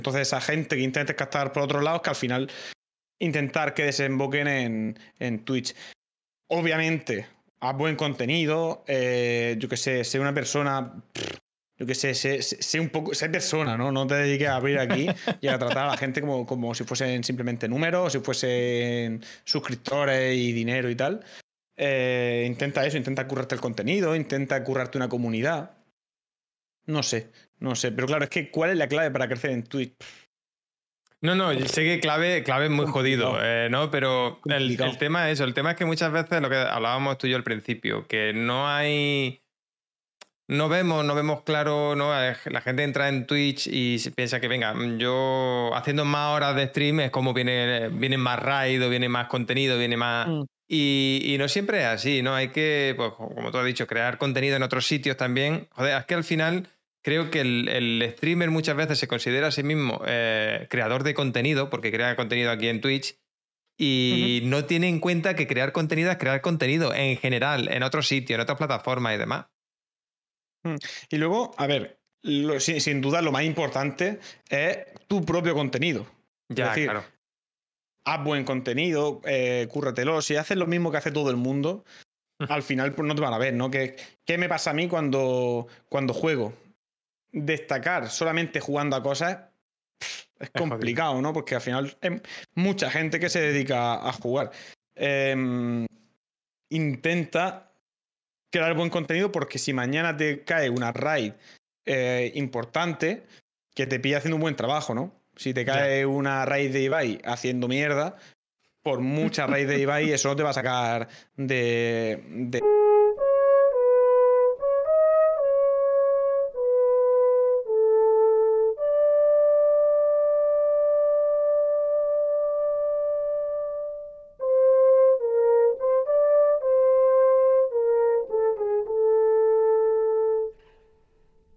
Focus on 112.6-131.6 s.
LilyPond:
\new Staff \with { instrumentName = "horn" } { \time 4/4 \tempo 4 = 107 gis'4 cis''4 b'4. cis''8 | dis''4 cis''2 b'4~ | b'4 a'2 d''4~ | d''1~ |
d''1~ | d''4 c''4. ais'4 c''8 | d''4 c''2 ais'4 | a'8 gis'8 a'2. | }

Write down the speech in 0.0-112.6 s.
Entonces esa gente que intentes captar por otros lados, que al final intentar que desemboquen en, en Twitch. Obviamente, a buen contenido, eh, yo que sé, sé una persona... Yo sé, sé, sé, un poco, sé persona, ¿no? No te dediques a abrir aquí y a tratar a la gente como, como si fuesen simplemente números, si fuesen suscriptores y dinero y tal. Eh, intenta eso, intenta currarte el contenido, intenta currarte una comunidad. No sé, no sé. Pero claro, es que ¿cuál es la clave para crecer en Twitch? No, no, sé que clave, clave es muy jodido, eh, ¿no? Pero el, el, tema es eso, el tema es que muchas veces lo que hablábamos tú y yo al principio, que no hay. No vemos, no vemos claro, ¿no? La gente entra en Twitch y piensa que, venga, yo haciendo más horas de stream es como viene, viene más raid, viene más contenido, viene más. Mm. Y, y, no siempre es así, ¿no? Hay que, pues, como tú has dicho, crear contenido en otros sitios también. Joder, es que al final creo que el, streamer muchas veces se considera a sí mismo eh, creador de contenido, porque crea contenido aquí en Twitch, y no tiene en cuenta que crear contenido es crear contenido en general, en otros sitios, en otras plataformas y demás. Mm. Y luego, a ver, sin, duda lo más importante es tu propio contenido. Ya, claro. Haz buen contenido, eh, cúrratelo. Si haces lo mismo que hace todo el mundo, al final pues, no te van a ver, ¿no? ¿Qué, qué me pasa a mí cuando, cuando juego? destacar solamente jugando a cosas es complicado, ¿no? Porque al final hay mucha gente que se dedica a jugar. Em, intenta crear buen contenido porque si mañana te cae una raid eh, importante, que te pilla haciendo un buen trabajo, ¿no? Si te cae una raid de Ibai haciendo mierda, por mucha raid de Ibai, eso no te va a sacar de,